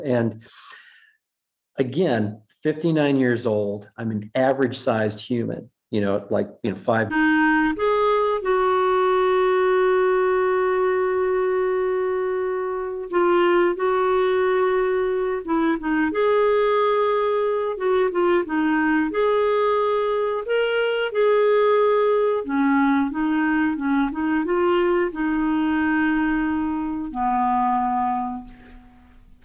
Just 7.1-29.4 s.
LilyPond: \new Staff \with { instrumentName = "clarinet" } { \time 4/4 \tempo 4 = 90 dis'4 gis'4 fis'2~ | fis'1~ | fis'4 f'4 fis'2~ | fis'8 e'8 dis'8 gis'2~ gis'8 |
fis'8 f'8 dis'4 gis'2 | ais'4 gis'2 cis'4 | dis'4 cis'8 dis'8 f'4 dis'4~ | dis'2 b2 | }